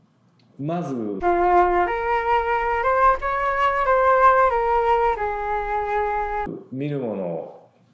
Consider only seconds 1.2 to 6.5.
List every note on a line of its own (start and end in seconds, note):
1.21 1.87 F4
1.87 2.83 A#4
2.83 3.16 C5
3.21 3.85 C#5
3.85 4.50 C5
4.50 5.16 A#4
5.16 6.46 G#4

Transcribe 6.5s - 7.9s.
見るもの